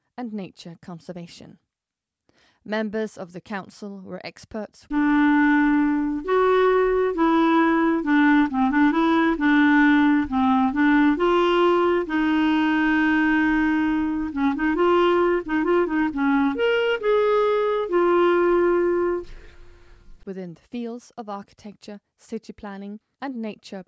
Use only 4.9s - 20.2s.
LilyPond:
\new Staff \with { instrumentName = "clarinet" } { \time 4/4 \tempo 4 = 134 d'2. fis'4~ | fis'4 e'2 d'4 | c'8 d'8 e'4 d'2 | c'4 d'4 f'2 |
dis'1~ | dis'4 cis'8 dis'8 f'4. dis'8 | f'8 dis'8 cis'4 ais'4 gis'4~ | gis'4 f'2. | }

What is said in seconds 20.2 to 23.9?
within the fields of architecture, city planning, and nature